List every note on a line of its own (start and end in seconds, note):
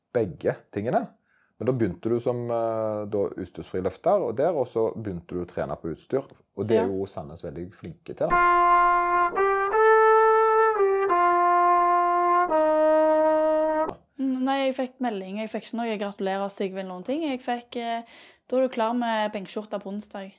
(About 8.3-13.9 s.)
8.30 9.32 F4
9.36 9.71 G4
9.72 10.76 A4
10.76 11.09 G4
11.09 12.48 F4
12.48 13.88 D#4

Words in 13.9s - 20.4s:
da. Mm, Nei, jeg fikk melding. Jeg fikk ikke noe 'gratulerer, Sigvild' noen ting. Jeg fikk eh, Da er du klar med benkskjorta på onsdag.